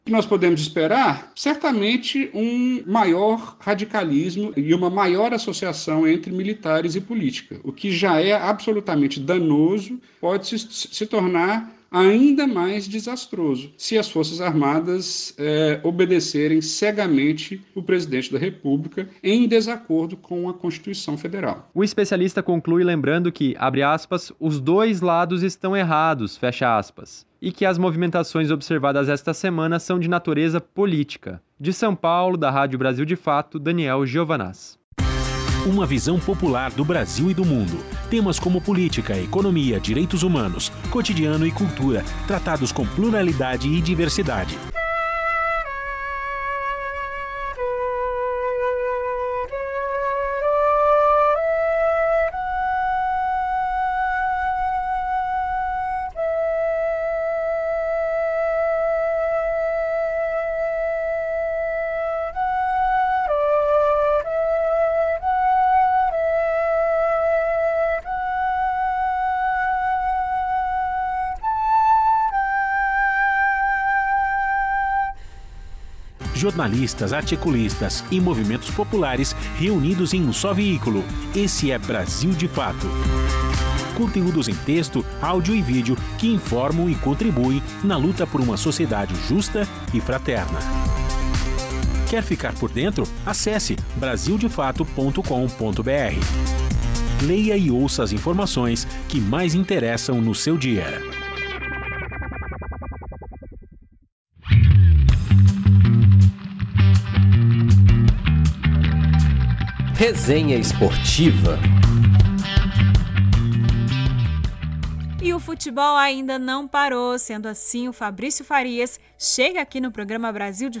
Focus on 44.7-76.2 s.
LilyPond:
\new Staff \with { instrumentName = "flute" } { \time 4/4 \tempo 4 = 63 e''4 cis''2 b'4~ | b'4 cis''4 d''4 e''4 | fis''1 | e''1~ |
e''2~ e''8 fis''4 d''8~ | d''8 e''4 fis''4 e''4.~ | e''8 fis''2.~ fis''8 | a''4 g''2. | }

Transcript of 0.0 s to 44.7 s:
Nós podemos esperar, certamente, um maior radicalismo e uma maior associação entre militares e política, o que já é absolutamente danoso, pode se, se tornar ainda mais desastroso se as Forças Armadas é, obedecerem cegamente o presidente da República em desacordo com a Constituição Federal. O especialista conclui lembrando que, abre aspas, os dois lados estão errados, fecha aspas, e que as movimentações observadas esta semana são de natureza política. De São Paulo, da Rádio Brasil de Fato, Daniel Giovanaz. Uma visão popular do Brasil e do mundo. Temas como política, economia, direitos humanos, cotidiano e cultura, tratados com pluralidade e diversidade.